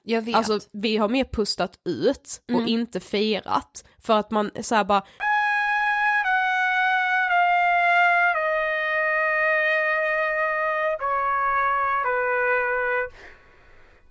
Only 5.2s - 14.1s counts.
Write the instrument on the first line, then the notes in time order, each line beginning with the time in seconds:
trumpet
5.20 G#5
6.24 F#5
7.29 F5
8.34 D#5
10.99 C#5
12.04 B4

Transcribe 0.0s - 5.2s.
Jag vet. Alltså vi har mer pustat ut och Mm. inte firat. För att man så här bara,